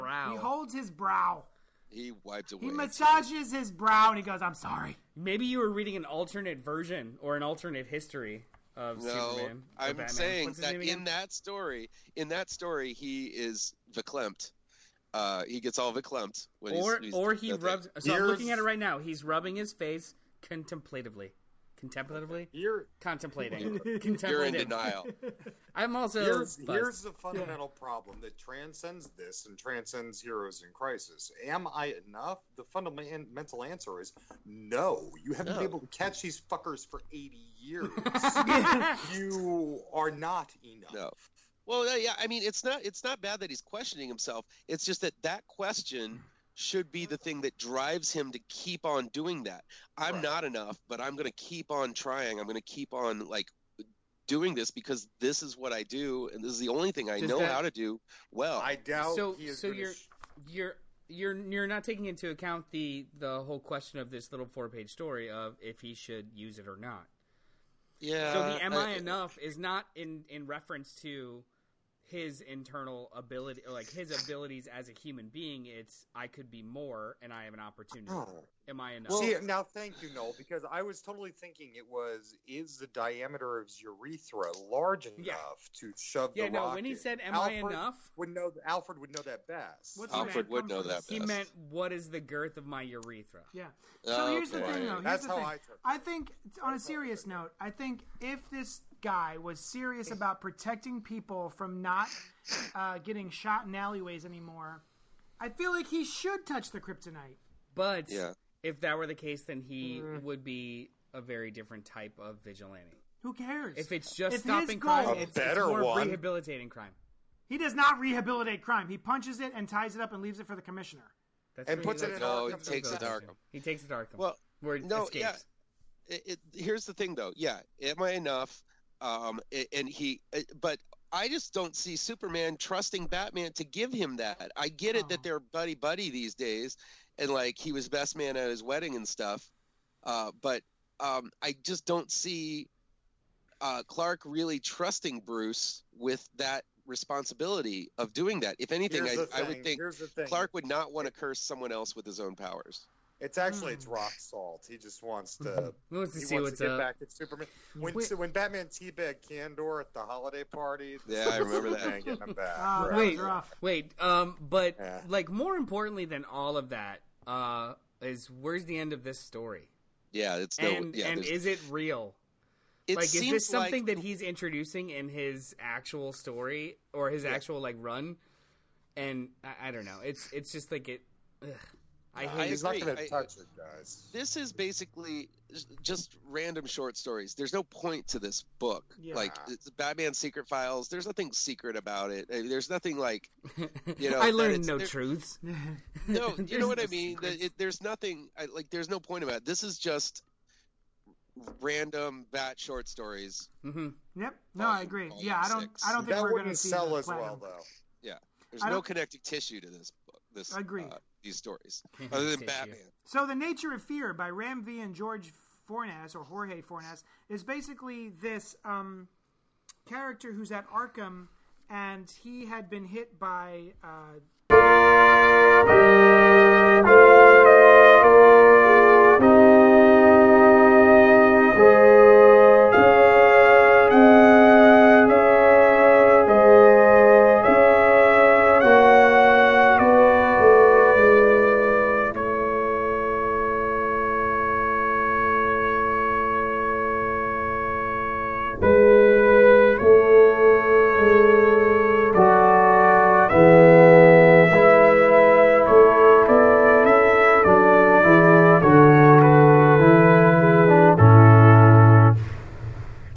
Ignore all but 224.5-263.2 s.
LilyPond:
<<
  \new Staff \with { instrumentName = "trumpet" } { \time 4/4 \tempo 4 = 51 d''4 dis''4 f''8 dis''8 d''4 | dis''2. f''4 | fis''4 e''4 dis''4 e''4 | fis''4 d''2 cis''4~ |
cis''1~ | cis''8 b'4 cis''2 d''8~ | d''8 e''2 cis''8 d''8 e''8 | d''4 cis''8 b'4. a'4 | }
  \new Staff \with { instrumentName = "horn" } { \time 4/4 ais'2 c''4 ais'8 gis'8 | g'2 c''4 cis''4 | dis''4 cis''4 c''4 cis''4~ | cis''4 b'2 a'4~ |
a'1~ | a'8 b'4 a'2~ a'8~ | a'8 gis'4 b'4 a'4.~ | a'8 gis'8 a'4. gis'8 e'4 | }
  \new Staff \with { instrumentName = "trombone" } { \time 4/4 f'4 g'4 f'2 | dis'2 gis'2~ | gis'1 | fis'2 e'2~ |
e'1~ | e'2.~ e'8 fis'8~ | fis'8 b4 e'2~ e'8 | d'8 e'8 fis'4 e'8. d'16 cis'4 | }
  \new Staff \with { instrumentName = "tuba" } { \time 4/4 ais4 g4 a4 ais4 | c'2 gis4 cis'4 | c'4 cis'4 gis4 cis'4 | ais4 b8 a8 gis4 a4~ |
a1~ | a8 gis4 a4 gis4 fis8~ | fis8 e4 gis4 a8 b8 cis'8 | fis8 e8 d4 e4 a,4 | }
>>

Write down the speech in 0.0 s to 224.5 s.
brow. He holds his brow. he wipes away. He massages his brow and he goes, "I'm sorry." Maybe you were reading an alternate version or an alternate history of No, Superman. I'm Batman. saying that in that story, in that story, he is verklempt. Uh, he gets all verklempt when or he's, he's or he rubs. So I'm looking at it right now. He's rubbing his face contemplatively, contemplatively, Here, contemplating, You're in denial. I'm also here's, here's the fundamental problem that transcends this and transcends heroes in crisis. Am I enough? The fundamental answer is no. You haven't No. been able to catch these fuckers for 80 years. you are not enough. No. Well, yeah. I mean, it's not. It's not bad that he's questioning himself. It's just that that question should be the thing that drives him to keep on doing that. I'm Right. not enough, but I'm going to keep on trying. I'm going to keep on like doing this because this is what I do, and this is the only thing I Does know that- how to do well. I doubt so he is so you're sh- you're you're you're not taking into account the the whole question of this little four page story of if he should use it or not. yeah. So the am I uh, enough is not in in reference to his internal ability, like his abilities as a human being. It's I could be more, and I have an opportunity. Oh. Am I enough? See, now thank you, Noel, because I was totally thinking it was is the diameter of his urethra large enough Yeah. to shove Yeah, the no, rocket? when he said, "Am I enough?" Would know Alfred would know that best. What's Alfred the would know come that from? he meant what is the girth of my urethra? Yeah. Oh, So here's the thing, though. Here's That's the how thing. I took it. I think, on a serious note, I think if this guy was serious about protecting people from not uh, getting shot in alleyways anymore, I feel like he should touch the kryptonite. But Yeah. if that were the case, then he Mm. would be a very different type of vigilante. Who cares? If it's just If stopping crime, goal- A it's, it's better more one. rehabilitating crime. he does not rehabilitate crime. He punches it and ties it up and leaves it for the commissioner. That's And puts it in what Arkham No, he takes it to. Arkham. He takes it to Arkham. Well, where it no, escapes. yeah. It, it, here's the thing, though. Yeah, am I enough? Um, and he, uh, but I just don't see Superman trusting Batman to give him that. I get it Oh. that they're buddy buddy these days, and like he was best man at his wedding and stuff. Uh, but um, I just don't see uh, Clark really trusting Bruce with that responsibility of doing that. If anything, I, I would think here's the thing. Clark would not want to curse someone else with his own powers. It's actually Hmm. it's rock salt. He just wants to. He wants to he see wants what's to get up. back at Superman. When Wait. when Batman teabagged Kandor at the holiday party. Yeah, I remember that. Superman getting him back. Oh, that Right. was rough. Wait, um, but Yeah. like more importantly than all of that, uh, is where's the end of this story? Yeah, it's no. and yeah, and there's- is it real? it like, is this something like, that he's introducing in his actual story or his actual like run? And I, I don't know. It's it's just like it. Ugh. I I hate. He's not agree. going to I- touch it, guys. this is basically just random short stories. There's no point to this book. Yeah. Like it's Batman Secret Files. There's nothing secret about it. I mean, There's nothing like you know. I learned no there- truths. No, you know what no I mean. That secrets. it, there's nothing. I, like there's no point about it. This is just random bat short stories. Hmm. Yep. No, I agree. Yeah, I don't. six. I don't think That we're going to wouldn't sell as well, though. Yeah. There's no don't- connective tissue to this book. This Agreed. uh, these stories other than Tissue. Batman. So, The Nature of Fear by Ram V and George Fornes, or Jorge Fornes, is basically this um, character who's at Arkham, and he had been hit by uh,